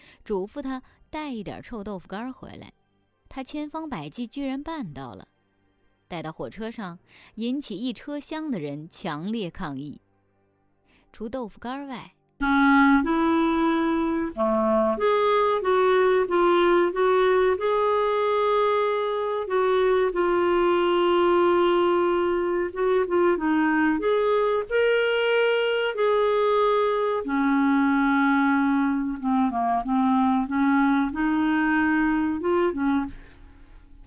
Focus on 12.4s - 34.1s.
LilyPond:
\new Staff \with { instrumentName = "clarinet" } { \time 4/4 \tempo 4 = 93 cis'4 e'2 a4 | gis'4 fis'4 f'4 fis'4 | gis'2. fis'4 | f'1 |
fis'8 f'8 dis'4 gis'4 ais'4~ | ais'4 gis'2 cis'4~ | cis'2 c'8 ais8 c'4 | cis'4 dis'2 f'8 cis'8 | }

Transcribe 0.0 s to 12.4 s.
嘱咐他带一点臭豆腐干回来。他千方百计，居然办到了。带到火车上，引起一车厢的人强烈抗议。除豆腐干外，